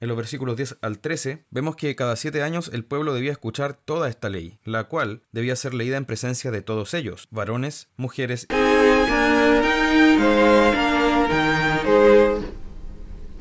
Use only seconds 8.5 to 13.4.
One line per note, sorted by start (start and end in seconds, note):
8.50 9.06 C4
8.50 9.06 D#4
8.50 9.07 G#4
8.50 9.62 G#5
9.08 9.63 A#3
9.08 9.63 D4
9.08 10.20 A#4
9.62 10.17 D#4
9.62 10.73 D#4
9.62 10.17 G5
10.17 10.72 G#3
10.17 10.75 C5
10.17 11.28 F5
10.73 11.30 A#3
10.73 11.28 D4
10.73 11.84 A#4
11.29 11.85 D#3
11.29 12.40 D#4
11.29 11.84 G5
11.84 12.41 G#3
11.84 12.40 G#4
11.84 12.39 C5